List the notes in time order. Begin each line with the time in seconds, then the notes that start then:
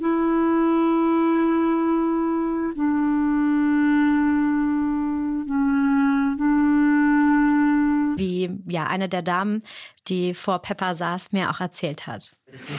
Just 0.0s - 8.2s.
0.00 E4
2.75 D4
5.45 C#4
6.36 D4